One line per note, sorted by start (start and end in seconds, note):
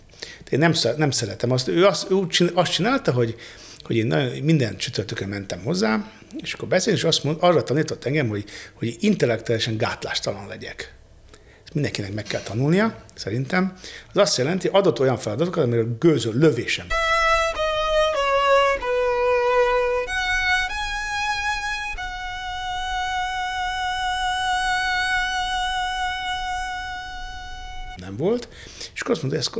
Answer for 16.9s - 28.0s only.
16.90 17.53 E5
17.55 18.14 D#5
18.14 18.77 C#5
18.80 20.06 B4
20.06 20.69 F#5
20.69 21.95 G#5
21.97 27.96 F#5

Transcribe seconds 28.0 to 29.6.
nem volt, és akkor azt mondta, ezt,